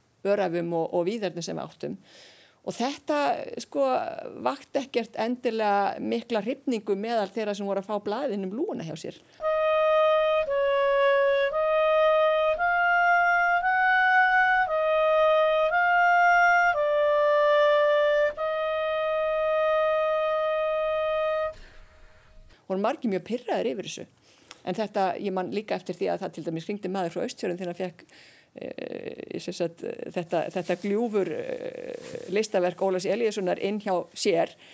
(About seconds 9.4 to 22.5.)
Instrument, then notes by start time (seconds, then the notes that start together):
clarinet
9.40 D#5
10.46 C#5
11.51 D#5
12.56 F5
13.61 F#5
14.66 D#5
15.70 F5
16.73 D5
18.36 D#5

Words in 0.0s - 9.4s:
örafum og, og výðarnir sem áttum. Og þetta sko vakt ekkert endilega mikla hrifningu meðal þeirra sem voru að fá blæðinum lúna hjá sér